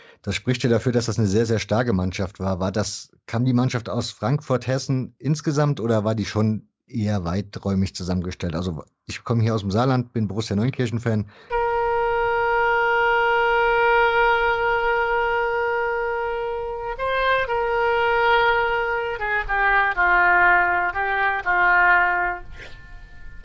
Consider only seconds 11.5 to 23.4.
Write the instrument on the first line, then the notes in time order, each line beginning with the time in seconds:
oboe
11.50 A#4
16.97 C5
17.47 A#4
19.19 G#4
19.48 G4
19.95 F4
20.93 G4
21.44 F4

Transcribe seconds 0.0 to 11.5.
Das spricht ja dafür, dass das eine sehr, sehr starke Mannschaft war. War das, kam die Mannschaft aus Frankfurt, Hessen insgesamt oder war die schon eher weiträumig zusammengestellt? Also ich komme hier aus dem Saarland, bin Borussia Neunkirchen-Fan